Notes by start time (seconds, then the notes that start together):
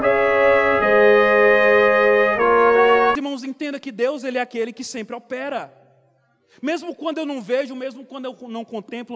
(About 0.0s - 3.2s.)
0.00 C#4 G#4 C#5 E5
0.80 G#3 C5 D#5
2.36 A#3 F4 A#4 C#5
2.74 F#4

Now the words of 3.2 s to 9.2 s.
irmãos, entenda que Deus ele é aquele que sempre opera. Mesmo quando eu não vejo, mesmo quando eu não contemplo,